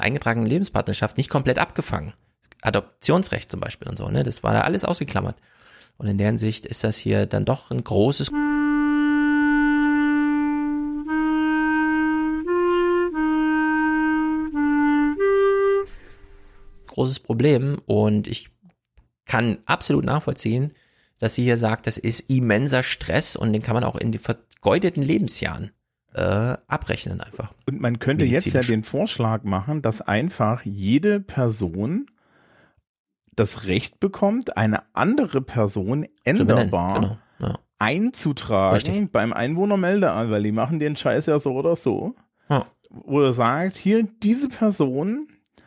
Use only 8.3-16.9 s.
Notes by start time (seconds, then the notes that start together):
8.30 D4
11.05 D#4
12.43 F4
13.10 D#4
14.50 D4
15.16 G4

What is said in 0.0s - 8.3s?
eingetragenen Lebenspartnerschaft nicht komplett abgefangen. Adoptionsrecht zum Beispiel und so, ne, das war da alles ausgeklammert. Und in deren Sicht ist das hier dann doch ein großes,